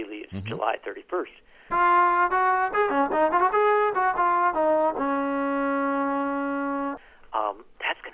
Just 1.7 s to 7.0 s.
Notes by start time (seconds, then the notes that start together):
1.70 F4
2.30 F#4
2.73 G#4
2.89 C#4
3.12 D#4
3.31 F4
3.40 F#4
3.52 G#4
3.94 F#4
4.16 F4
4.54 D#4
4.97 C#4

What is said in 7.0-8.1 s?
Um, that's going